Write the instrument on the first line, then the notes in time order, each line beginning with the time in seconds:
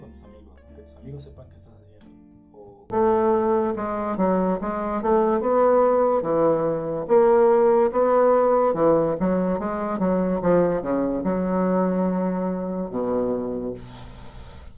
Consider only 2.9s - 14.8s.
bassoon
2.90 A3
3.75 G#3
4.17 F#3
4.60 G#3
5.02 A3
5.40 B3
6.22 E3
7.07 A#3
7.91 B3
8.73 E3
9.19 F#3
9.59 G#3
9.99 F#3
10.41 F3
10.81 C#3
11.23 F#3
12.90 B2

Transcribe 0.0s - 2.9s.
con tus amigos, que tus amigos sepan qué estás haciendo, o